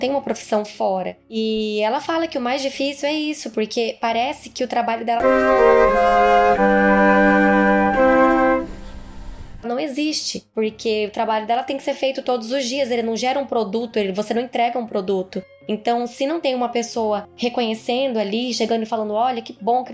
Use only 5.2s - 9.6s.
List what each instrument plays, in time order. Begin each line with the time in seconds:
5.20 bassoon C4, cello G4, flute C5 D#5
5.56 bassoon A#3
5.87 bassoon G#3, cello G#4, flute F5
6.56 bassoon G3, cello D4, flute B4 G5
7.95 bassoon C4, cello E4, flute C5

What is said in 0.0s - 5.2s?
tem uma profissão fora. E ela fala que o mais difícil é isso, porque parece que o trabalho dela